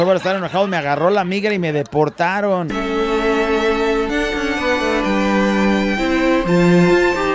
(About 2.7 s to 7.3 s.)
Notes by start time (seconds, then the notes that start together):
2.70 A3 C#4 A4 E5
4.09 D4 F#5
4.35 C#4
4.56 B3 B4
4.80 A3
5.04 G3 G5
5.97 C4 E4 C5
6.44 F3 F4 A5
6.90 F4
7.15 D#4 G4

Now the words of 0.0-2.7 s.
por estar enojado. Me agarró la migra y me deportaron.